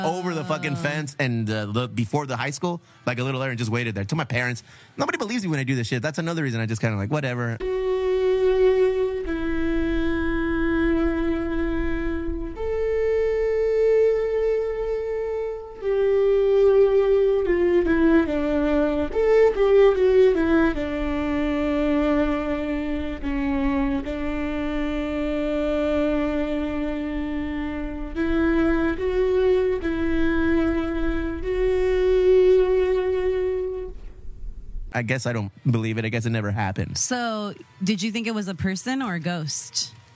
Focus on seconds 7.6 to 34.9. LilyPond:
\new Staff \with { instrumentName = "viola" } { \time 4/4 \tempo 4 = 73 fis'2 e'2~ | e'2 a'2~ | a'2 g'2 | f'8 e'8 d'4 a'8 g'8 fis'8 e'8 |
d'2. cis'4 | d'1~ | d'4 e'4 fis'4 e'4~ | e'4 fis'2. | }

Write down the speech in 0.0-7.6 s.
over the Oh. fucking fence and uh, the, before the high school, like a little area, and just waited there. To my parents, nobody believes me when I do this shit. That's another reason I just kind of like whatever.